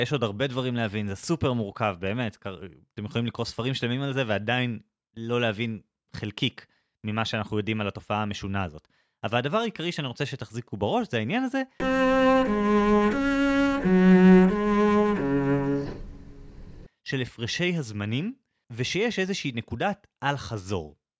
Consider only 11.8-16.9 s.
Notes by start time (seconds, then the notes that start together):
11.80 C4
12.46 G#3
13.12 C#4
13.83 F#3
14.48 G#3
15.18 C#3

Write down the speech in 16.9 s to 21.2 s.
של הפרשי הזמנים, ושיש איזושהי נקודת אל חזור.